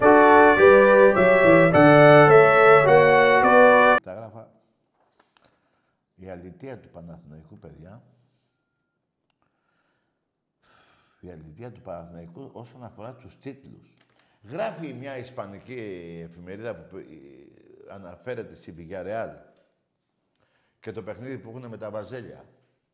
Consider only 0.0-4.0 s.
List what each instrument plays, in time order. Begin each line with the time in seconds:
0.00 tuba D4, trombone F#4, horn A4, trumpet D5
0.57 tuba G3, trombone G4, horn B4
1.13 tuba F#3, horn C#5, trumpet E5
1.43 tuba E3
1.71 tuba D3, trombone A4, horn D5, trumpet F#5
2.27 tuba A3, horn C#5, trumpet E5
2.84 tuba A#3, trombone F#4, trumpet F#5
3.42 tuba B3, horn B4, trumpet D5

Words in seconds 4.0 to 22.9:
Τα έγραφα. Η αλητία του Παναθηναϊκού, παιδιά, η αλητία του Παναθηναϊκού όσον αφορά τους τίτλους. Γράφει μια ισπανική εφημερίδα που αναφέρεται στη Villarreal και το παιχνίδι που έχουν με τα Βαζέλια.